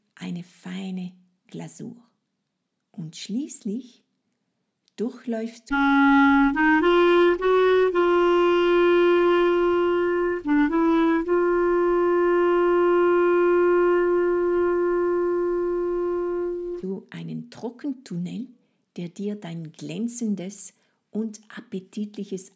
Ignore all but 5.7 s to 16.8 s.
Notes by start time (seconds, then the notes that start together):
5.70 C#4
6.54 D#4
6.81 F4
7.38 F#4
7.91 F4
10.44 D4
10.68 E4
11.24 F4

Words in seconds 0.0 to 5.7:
eine feine Glasur. Und schließlich durchläufst